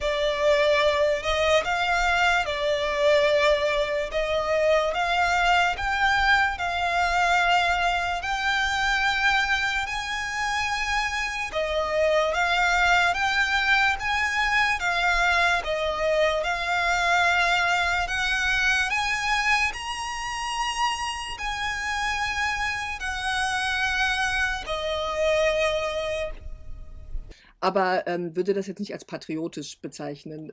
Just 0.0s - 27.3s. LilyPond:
\new Staff \with { instrumentName = "violin" } { \time 4/4 \tempo 4 = 73 d''4. dis''8 f''4 d''4~ | d''4 dis''4 f''4 g''4 | f''2 g''2 | gis''2 dis''4 f''4 |
g''4 gis''4 f''4 dis''4 | f''2 fis''4 gis''4 | ais''2 gis''2 | fis''2 dis''2 | }